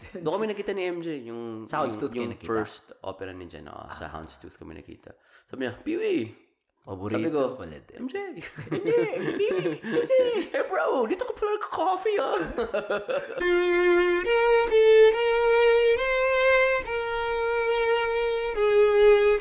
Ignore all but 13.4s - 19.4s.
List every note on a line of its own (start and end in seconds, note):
13.40 14.24 F4
14.24 14.67 A#4
14.70 15.13 A4
15.13 15.96 A#4
15.96 16.82 C5
16.85 18.54 A#4
18.54 19.40 G#4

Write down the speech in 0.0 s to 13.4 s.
Doon kami nakita ni MJ, yung, Sa Houndstooth yung, yung nakita? first opera ni Jen, ah, sa Houndstooth kami nakita. Sabi niya, Piwi, Paborito sabi ko, pala din. MJ, MJ, MJ, hey bro, dito ka pala coffee ah.